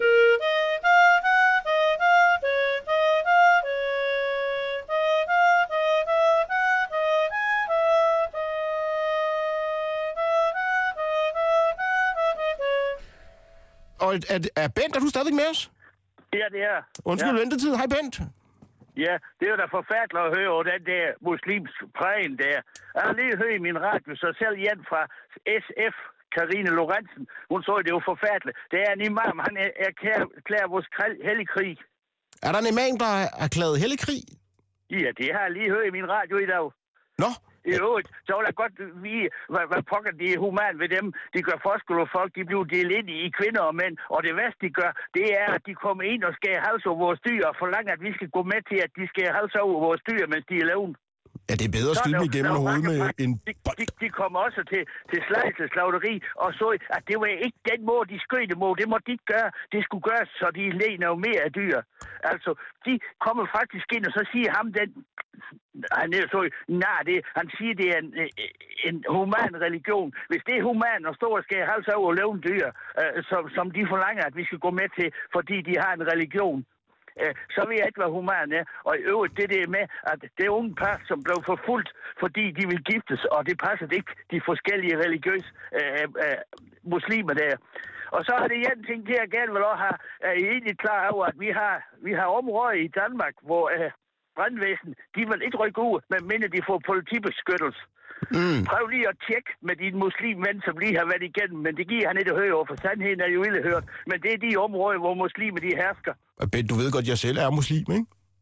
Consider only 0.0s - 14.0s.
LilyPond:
\new Staff \with { instrumentName = "clarinet" } { \time 4/4 \tempo 4 = 148 ais'4 dis''4 f''4 fis''4 | dis''4 f''4 cis''4 dis''4 | f''4 cis''2. | dis''4 f''4 dis''4 e''4 |
fis''4 dis''4 gis''4 e''4~ | e''8 dis''2.~ dis''8~ | dis''4 e''4 fis''4 dis''4 | e''4 fis''4 e''8 dis''8 cis''4 | }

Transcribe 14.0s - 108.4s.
Og er, er Bent, er du stadig med os? Ja, det er. Undskyld ja. ventetid. Hej Bent. ja, det er jo da forfærdeligt at høre over den der muslims prægen der. Jeg har lige hørt i min radio, så selv Jan fra SF, Karine Lorentzen, hun så det jo forfærdeligt. Det er en imam, han er- erklærer vores hellig krig. Er der en imam, der er erklæret helligkrig? Ja, det har jeg lige hørt i min radio i dag. Nå, I øvrigt, så vil jeg godt vide, hvad, hvad pokker de er human ved dem. De gør forskel på folk, de bliver delt ind i kvinder og mænd. Og det værste, de gør, det er, at de kommer ind og skærer hals over vores dyr og forlanger, at vi skal gå med til, at de skærer hals over vores dyr, mens de er levende. Ja, det er bedre at skyde dem igennem hovedet med en de, bold. de, de kommer også til, til slagelse slaveri og så, at det var ikke den måde, de skød det mod. Det må de ikke gøre. Det skulle gøres, så de læner jo mere af dyr. Altså, de kommer faktisk ind, og så siger ham den... Han er så, nej, det, han siger, det er en, en human religion. Hvis det er human og skære hals over levende dyr, øh, som, som de forlanger, at vi skal gå med til, fordi de har en religion, øh, så ved jeg ikke, hvad human er. Og i øvrigt det der med, at det unge par, som blev forfulgt, fordi de vil giftes, og det passer ikke de forskellige religiøse øh, øh, muslimer der. Og så er det en ting til, jeg gerne vil også have, er I egentlig klar over, at vi har, vi har områder i Danmark, hvor øh, brandvæsen, de vil ikke rykke ud, medmindre de får politibeskyttelse. Mm. Prøv lige at tjekke med din muslimven, som lige har været igennem, men det giver han ikke høre over, for sandheden er jo ille hørt. Men det er de områder, hvor muslimer de hersker. Og Bent, du ved godt, at jeg selv er muslim, ikke?